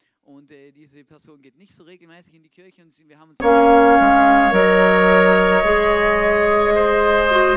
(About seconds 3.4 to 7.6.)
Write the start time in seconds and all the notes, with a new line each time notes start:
3.40 A#3 C#4 C#5 F5
4.00 G#3
4.51 F#3 A#4 D#5
5.64 G#3 G#4
6.75 C5
7.30 F#4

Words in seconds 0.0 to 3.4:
und äh, diese Person geht nicht so regelmäßig in die Kirche und wir haben uns